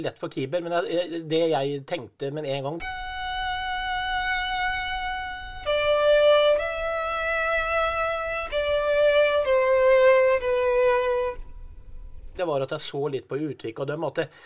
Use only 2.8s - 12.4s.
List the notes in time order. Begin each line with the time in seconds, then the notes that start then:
2.80 F#5
5.66 D5
6.58 E5
8.51 D5
9.45 C5
10.40 B4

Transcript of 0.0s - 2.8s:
lett for keeper. Men jeg, det jeg tenkte med en gang,